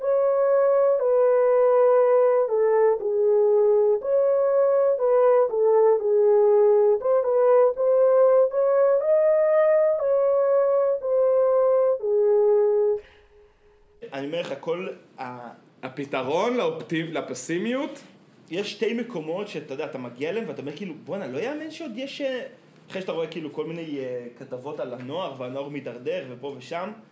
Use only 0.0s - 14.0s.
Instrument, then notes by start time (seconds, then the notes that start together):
horn
0.00 C#5
0.99 B4
2.49 A4
3.00 G#4
4.01 C#5
4.99 B4
5.49 A4
6.00 G#4
7.00 C5
7.23 B4
7.76 C5
8.50 C#5
9.00 D#5
9.99 C#5
11.01 C5
12.00 G#4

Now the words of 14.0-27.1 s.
אני אומר לך, כל... ה... הפתרון לאופטימ... לפסימיות יש שתי מקומות שאתה יודע, אתה מגיע אליהם ואתה אומר כאילו, בואנה, לא יאמן שעוד יש... אה, אחרי שאתה רואה כאילו כל מיני אה, כתבות על הנוער והנוער מידרדר ופה ושם,